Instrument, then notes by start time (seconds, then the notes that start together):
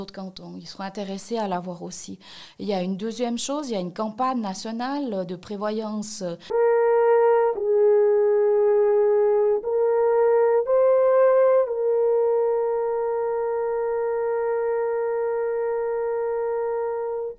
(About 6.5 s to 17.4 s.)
horn
6.50 A#4
7.55 G#4
9.63 A#4
10.66 C5
11.67 A#4